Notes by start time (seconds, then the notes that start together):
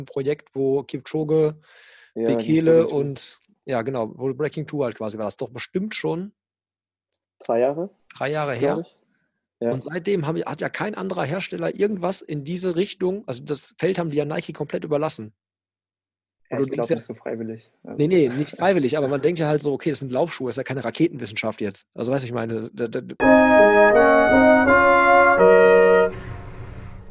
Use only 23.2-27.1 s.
23.20 C4 D#4 D#5 G#5
23.56 G#3
23.92 A#3 C#4 F#5
24.30 C4 D#4
24.63 C#4 F4 C#5 F5
25.37 F#3 A#4 D#5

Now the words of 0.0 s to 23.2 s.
Projekt, wo Kipchoge, ja, Bekele und ja, genau, Breaking Two halt quasi war. Das doch bestimmt schon drei Jahre. Drei Jahre her. Ja. Und seitdem haben, hat ja kein anderer Hersteller irgendwas in diese Richtung, also das Feld haben die ja Nike komplett überlassen. Ja, ich glaube, ja, nicht so freiwillig. Also. Nee, nee, nicht freiwillig, aber man denkt ja halt so, okay, das sind Laufschuhe, das ist ja keine Raketenwissenschaft jetzt. Also, weißt du, ich meine, da, da,